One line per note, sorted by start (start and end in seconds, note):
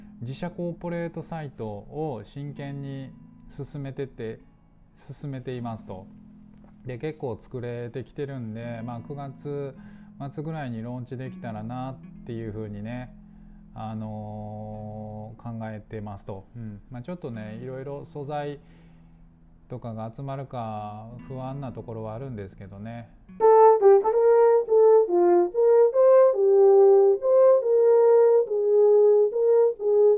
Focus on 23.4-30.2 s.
23.40 23.80 A4
23.80 24.01 G4
24.03 24.13 A4
24.13 24.66 A#4
24.68 25.08 A4
25.08 25.50 F4
25.54 25.92 A#4
25.92 26.33 C5
26.33 27.18 G4
27.21 27.62 C5
27.62 28.46 A#4
28.46 29.31 G#4
29.32 29.74 A#4
29.79 30.18 G#4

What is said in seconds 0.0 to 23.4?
自社コーポレートサイトを真剣に進めてて進めていますと。で結構作れてきてるんで、まあ、9月 末ぐらいにローンチできたらなっていうふうにね、あのー、考えてますと、うんまあ、ちょっとねいろいろ素材とかが集まるか不安なところはあるんですけどね